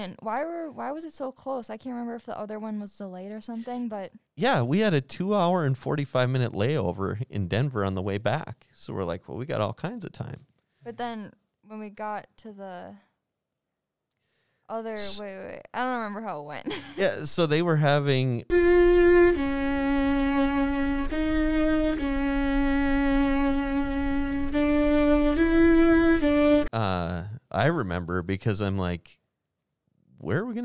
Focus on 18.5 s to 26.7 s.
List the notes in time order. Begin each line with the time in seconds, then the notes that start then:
18.50 F4
19.35 C#4
21.11 D#4
21.98 C#4
24.52 D4
25.36 E4
26.21 D4